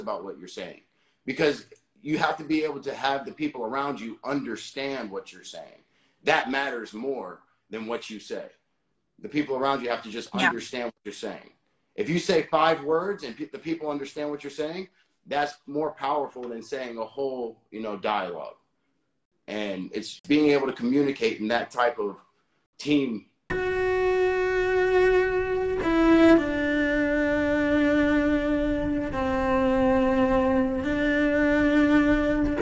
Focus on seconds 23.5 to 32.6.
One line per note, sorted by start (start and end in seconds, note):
23.50 25.78 F#4
25.83 26.37 E4
26.37 29.11 D4
29.11 30.83 C4
30.83 32.57 D4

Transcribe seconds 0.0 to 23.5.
about what you're saying because you have to be able to have the people around you understand what you're saying. That matters more than what you say. The people around you have to just yeah. understand what you're saying. If you say five words and pe- the people understand what you're saying that's more powerful than saying a whole you know dialogue. And it's being able to communicate in that type of team